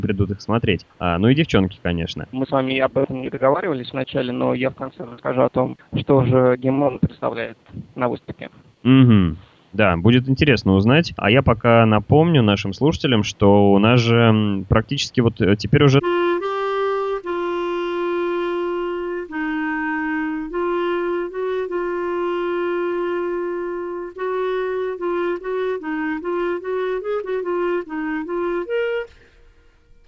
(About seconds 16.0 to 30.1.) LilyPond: \new Staff \with { instrumentName = "clarinet" } { \time 4/4 \tempo 4 = 147 f'4 g'2 f'4~ | f'1 | dis'2. f'4~ | f'4 fis'4 f'2~ |
f'1 | fis'2 f'4 fis'4 | dis'4 f'4 fis'4 gis'8 fis'8 | f'4 dis'4 f'4 ais'4 | }